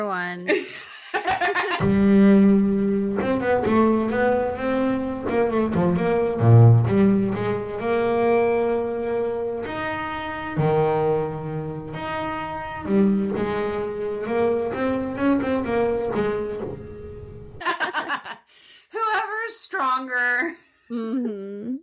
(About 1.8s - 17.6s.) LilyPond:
\new Staff \with { instrumentName = "double bass" } { \time 4/4 \tempo 4 = 130 g2. c'8 b8 | a4 b4 c'4. ais8 | a8 f8 ais4 ais,4 g4 | gis4 ais2.~ |
ais4 dis'2 dis4~ | dis2 dis'2 | g4 gis2 ais4 | c'4 cis'8 c'8 ais4 gis4 | }